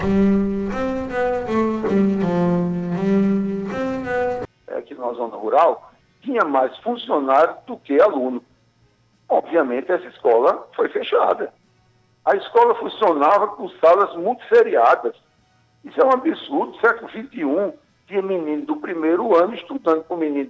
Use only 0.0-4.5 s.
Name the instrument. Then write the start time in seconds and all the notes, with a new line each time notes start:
double bass
0.00 G3
0.72 C4
1.09 B3
1.47 A3
1.88 G3
2.22 F3
2.95 G3
3.71 C4
4.04 B3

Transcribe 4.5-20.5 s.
é aqui na zona rural, tinha mais funcionário do que aluno. Obviamente, essa escola foi fechada. A escola funcionava com salas muito feriadas. Isso é um absurdo. Século XXI, tinha menino do primeiro ano estudando com menino